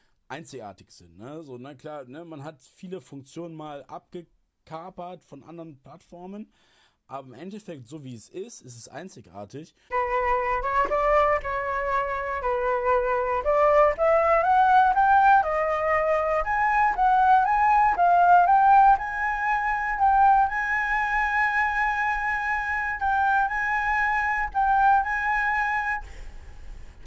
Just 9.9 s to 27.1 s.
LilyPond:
\new Staff \with { instrumentName = "flute" } { \time 4/4 \tempo 4 = 119 b'4. cis''8 d''4 cis''4~ | cis''4 b'2 d''4 | e''4 fis''4 g''4 dis''4~ | dis''4 gis''4 fis''4 gis''4 |
f''4 g''4 gis''2 | g''4 gis''2.~ | gis''2 g''4 gis''4~ | gis''4 g''4 gis''2 | }